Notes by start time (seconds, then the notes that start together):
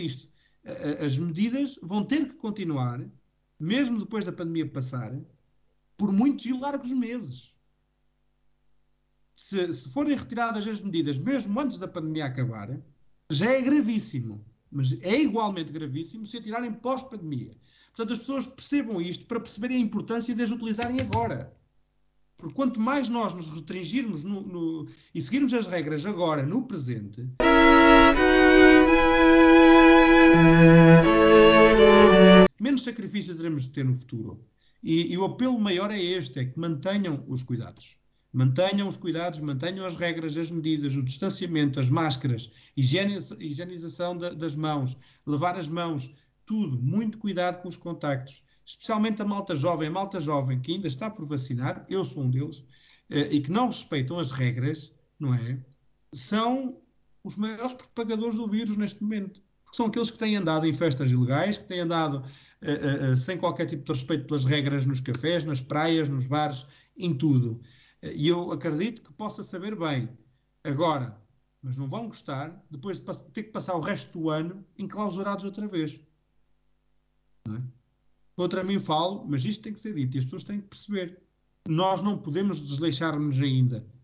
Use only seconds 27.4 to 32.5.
27.40 C#4 E4 A#4 E5
28.13 D#4 F#4 B4 F#5
28.84 E4 G#5
30.33 E3
31.02 A3 A4 C#5
31.75 G#3 F#4 D5
32.10 F#3